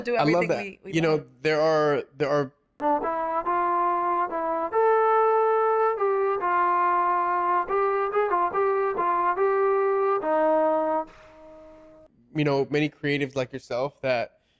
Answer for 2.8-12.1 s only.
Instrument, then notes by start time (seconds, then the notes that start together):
trombone
2.80 D4
3.03 E4
3.45 F4
4.29 E4
4.72 A4
5.97 G4
6.40 F4
7.69 G4
8.12 G#4
8.30 F4
8.53 G4
8.97 F4
9.36 G4
10.22 D#4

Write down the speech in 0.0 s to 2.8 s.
to do I everything love that. we, we you know, there are there are